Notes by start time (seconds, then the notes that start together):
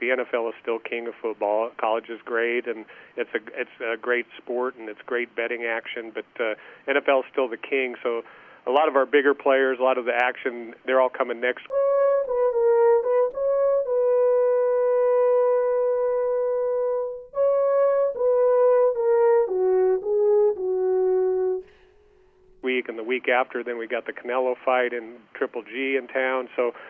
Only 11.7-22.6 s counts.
11.70 C#5
12.27 B4
12.52 A#4
13.03 B4
13.33 C#5
13.85 B4
17.33 C#5
18.15 B4
18.95 A#4
19.47 F#4
20.02 G#4
20.56 F#4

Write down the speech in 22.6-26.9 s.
week and the week after. Then we got the Canelo fight and Triple G in town. So